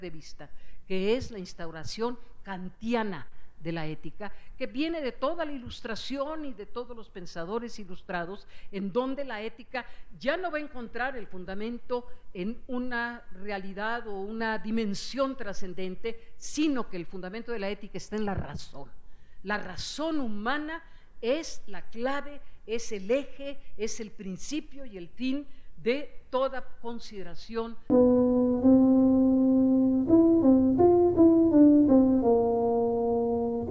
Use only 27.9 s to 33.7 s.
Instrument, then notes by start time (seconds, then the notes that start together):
tuba
27.90 B3
28.62 C4
30.08 E4
30.41 C4
30.78 F4
31.16 E4
31.51 D4
31.88 C4
32.22 A#3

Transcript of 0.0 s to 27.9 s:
de vista, que es la instauración kantiana de la ética, que viene de toda la ilustración y de todos los pensadores ilustrados, en donde la ética ya no va a encontrar el fundamento en una realidad o una dimensión trascendente, sino que el fundamento de la ética está en la razón. La razón humana es la clave, es el eje, es el principio y el fin de toda consideración